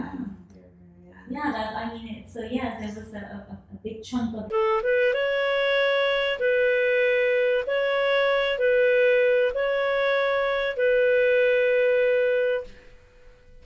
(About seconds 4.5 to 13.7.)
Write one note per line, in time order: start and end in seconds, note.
4.50 4.81 A4
4.83 5.13 B4
5.13 6.38 C#5
6.39 7.64 B4
7.66 8.58 C#5
8.58 9.52 B4
9.54 10.76 C#5
10.76 12.64 B4